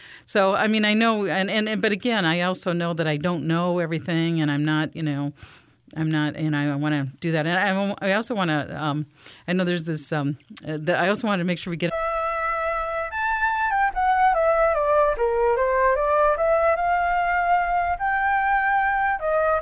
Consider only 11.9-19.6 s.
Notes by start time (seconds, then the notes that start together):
11.90 E5
13.10 A5
13.71 G5
13.93 F#5
14.34 E5
14.74 D5
15.17 A#4
15.56 C5
15.95 D5
16.37 E5
16.76 F5
17.98 G5
19.19 D#5